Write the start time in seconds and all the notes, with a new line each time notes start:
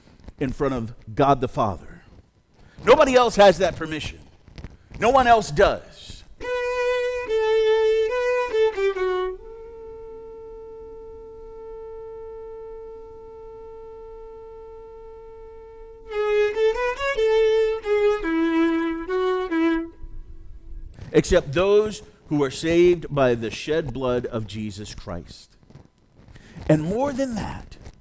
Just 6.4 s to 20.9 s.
6.42 B4
7.27 A4
8.08 B4
8.52 A4
8.75 G4
8.96 F#4
9.37 A4
16.11 G#4
16.54 A4
16.75 B4
16.97 C#5
17.16 A4
17.83 G#4
18.23 E4
19.07 F#4
19.49 E4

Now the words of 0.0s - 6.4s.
in front of God the Father. Nobody else has that permission. No one else does,